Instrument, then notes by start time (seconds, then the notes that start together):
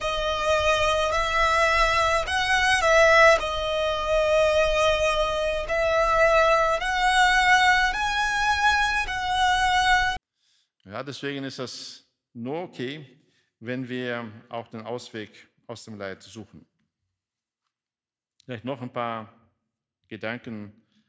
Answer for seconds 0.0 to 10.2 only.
violin
0.00 D#5
1.12 E5
2.26 F#5
2.81 E5
3.40 D#5
5.68 E5
6.79 F#5
7.92 G#5
9.07 F#5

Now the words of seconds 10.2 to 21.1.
Ja, deswegen ist das nur okay, wenn wir auch den Ausweg aus dem Leid suchen. Vielleicht noch ein paar Gedanken